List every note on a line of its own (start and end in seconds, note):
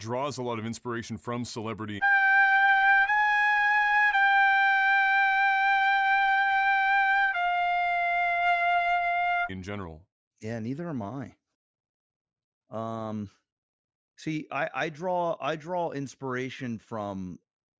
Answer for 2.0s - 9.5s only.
2.00 3.07 G5
3.07 4.12 G#5
4.12 7.34 G5
7.34 9.48 F5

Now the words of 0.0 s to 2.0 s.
draws a lot of inspiration from celebrity